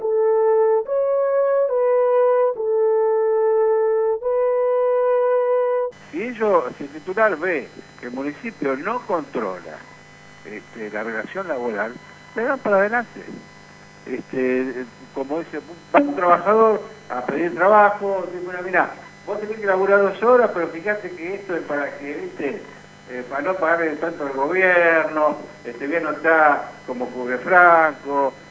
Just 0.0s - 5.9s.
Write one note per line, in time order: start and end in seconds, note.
0.00 0.85 A4
0.85 1.69 C#5
1.69 2.53 B4
2.55 4.21 A4
4.21 5.90 B4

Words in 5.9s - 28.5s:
si ellos, si el titular ve que el municipio no controla este, la relación laboral, le dan para adelante. Este, como dice, un trabajador a pedir trabajo, dice, mira, vos tenés que laburar dos horas, pero fíjate que esto es para que, viste, eh, para no pagarle tanto al gobierno, este bien no está como Jugue Franco,